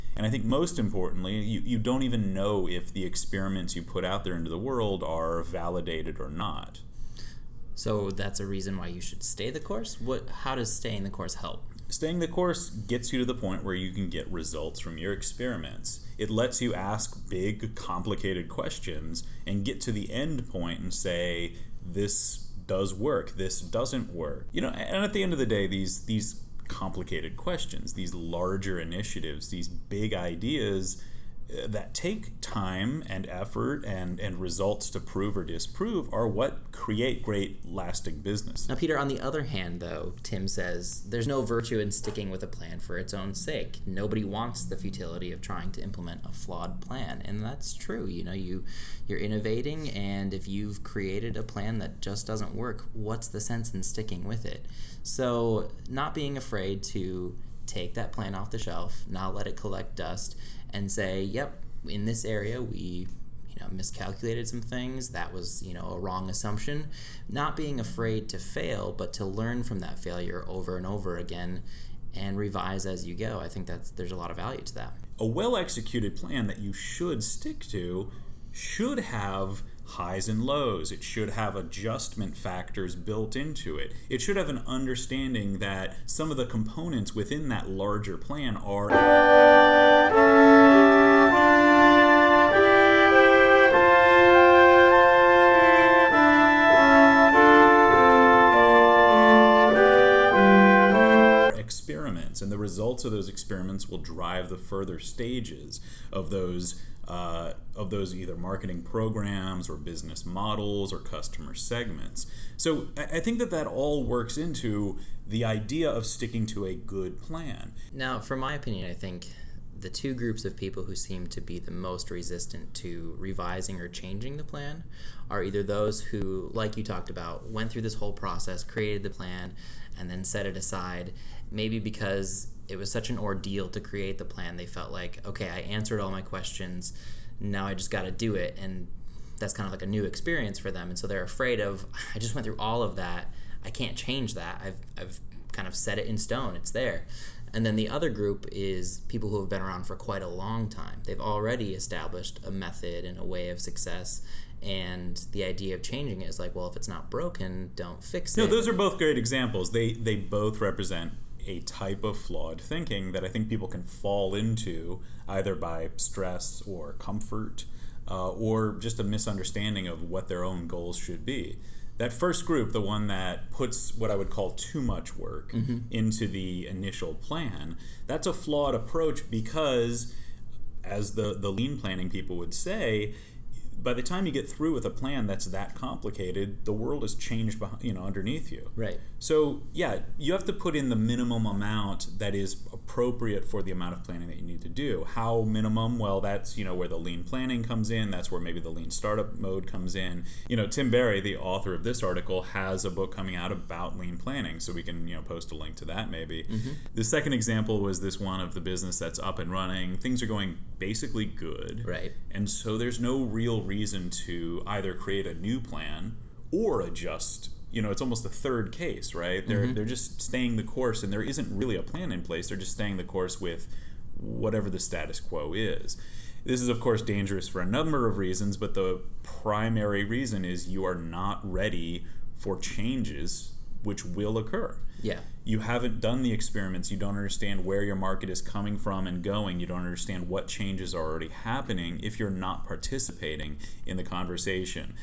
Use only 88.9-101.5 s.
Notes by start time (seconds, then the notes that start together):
88.90 B3 D4 D5 G5
90.10 C#4 A4 E5 A5
90.70 G4
91.31 D4 F4 D5
92.51 E4 G4 G5
93.11 C5
93.71 F4 A5
94.32 G5
94.89 A5
95.51 E4
96.10 D4 E4 E5
96.74 C#4
97.31 D4 F4 A4
97.93 C4
98.50 A#3 D5
99.10 A3
99.73 B3 G4 G5
100.31 G3 F4 B4
100.90 A3 E4 C5